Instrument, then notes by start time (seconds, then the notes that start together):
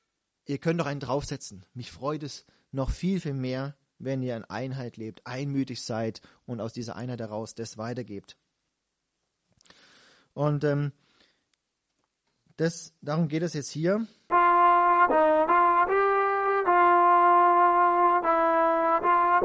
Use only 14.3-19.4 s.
trombone
14.30 F4
15.10 D#4
15.48 F4
15.88 G4
16.65 F4
18.23 E4
19.02 F4